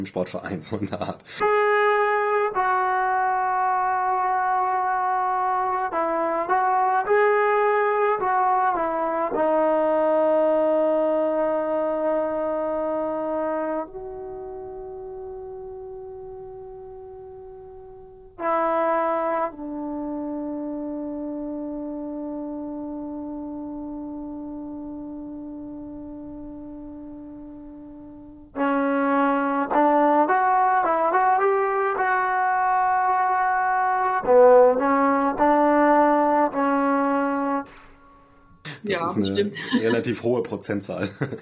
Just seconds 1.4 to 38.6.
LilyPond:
\new Staff \with { instrumentName = "trombone" } { \time 4/4 \tempo 4 = 53 gis'4 fis'2. | e'8 fis'8 gis'4 fis'8 e'8 dis'4~ | dis'2. fis'4~ | fis'2. e'4 |
d'1~ | d'1 | cis'4 d'8 fis'8 e'16 fis'16 g'8 fis'4~ | fis'4 b8 cis'8 d'4 cis'4 | }